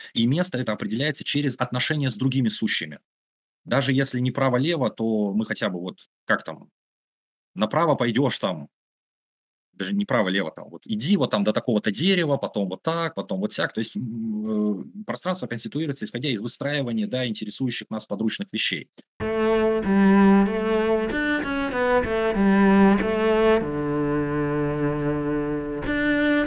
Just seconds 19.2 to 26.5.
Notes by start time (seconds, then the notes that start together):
19.20 A3
19.85 G3
20.46 A3
21.11 D4
21.42 C#4
21.71 B3
22.04 A3
22.34 G3
23.01 A3
23.61 D3
25.85 D4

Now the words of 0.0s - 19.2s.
И место это определяется через отношения с другими сущими. Даже если не право-лево, то мы хотя бы вот как там направо пойдешь там, даже не право-лево там, вот иди вот там до такого-то дерева, потом вот так, потом вот всяк. То есть э, пространство конституируется исходя из выстраивания, да, интересующих нас подручных вещей.